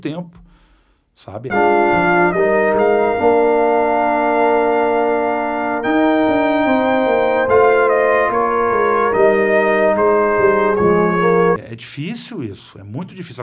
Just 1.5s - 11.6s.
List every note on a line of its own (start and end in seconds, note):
1.50 1.92 G#3
1.50 2.35 D4
1.50 2.34 F4
1.50 2.32 F5
1.92 2.33 F3
2.32 2.73 G3
2.32 3.17 D#4
2.32 6.65 A#4
2.32 2.73 D#5
2.73 3.14 G#3
2.73 5.83 F5
3.17 5.85 A#3
3.17 5.83 D4
5.83 7.48 D#4
5.83 6.26 D#4
5.83 7.47 G5
6.27 6.65 D4
6.65 7.06 C4
6.65 8.30 C5
7.06 7.47 A#3
7.47 8.29 A3
7.47 9.12 F4
7.47 7.89 F5
7.89 8.30 D#5
8.29 8.71 A#3
8.29 9.95 A#4
8.29 9.13 C#5
8.71 9.12 G#3
9.12 9.95 G3
9.12 10.76 D#4
9.12 9.95 D#5
9.95 10.36 G#3
9.95 11.56 G#4
9.95 10.75 C5
10.38 10.79 G3
10.75 11.56 F3
10.75 11.18 G#3
10.75 11.56 C#5
11.18 11.56 A#3